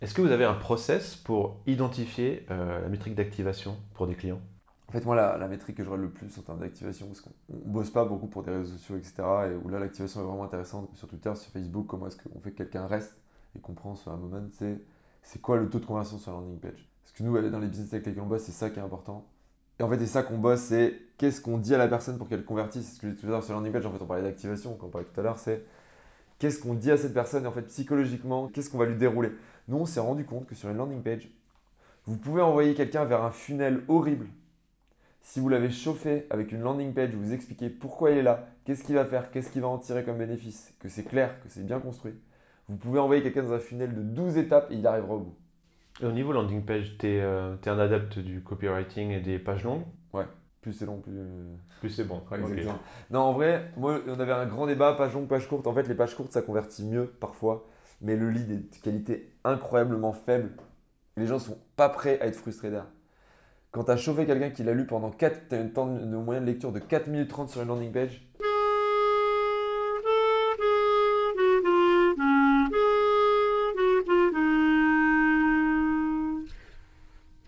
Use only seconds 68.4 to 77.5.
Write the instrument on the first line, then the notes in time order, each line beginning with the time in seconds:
clarinet
68.40 G#4
70.03 A4
70.57 G#4
71.34 F#4
71.61 F4
72.15 C#4
72.70 G#4
73.74 F#4
74.06 F4
74.31 D#4